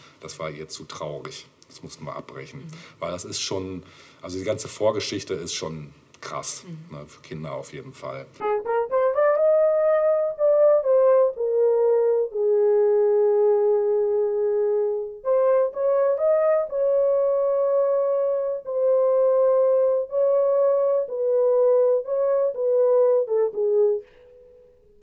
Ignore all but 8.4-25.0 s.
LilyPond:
\new Staff \with { instrumentName = "horn" } { \time 4/4 \tempo 4 = 123 gis'8 ais'8 c''8 d''8 dis''2 | d''4 c''4 ais'2 | gis'1~ | gis'2 c''4 cis''4 |
dis''4 cis''2.~ | cis''4 c''2. | cis''2 b'2 | cis''4 b'4. a'8 gis'4 | }